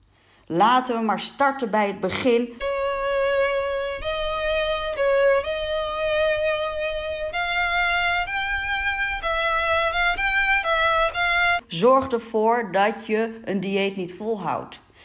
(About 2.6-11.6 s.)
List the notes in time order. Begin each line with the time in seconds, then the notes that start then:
2.60 C#5
4.01 D#5
4.96 C#5
5.43 D#5
7.32 F5
8.26 G5
9.22 E5
9.92 F5
10.16 G5
10.63 E5
11.13 F5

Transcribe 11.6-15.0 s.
Zorg ervoor dat je een dieet niet volhoudt.